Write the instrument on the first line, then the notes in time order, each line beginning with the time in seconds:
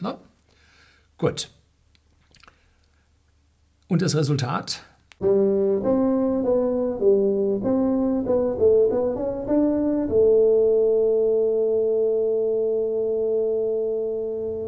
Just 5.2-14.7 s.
tuba
5.21 G3
5.83 C4
6.43 B3
6.99 G3
7.63 C4
8.26 B3
8.58 A3
8.90 B3
9.15 C#4
9.47 D4
10.08 A3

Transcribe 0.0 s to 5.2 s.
Ne? Gut. Und das Resultat?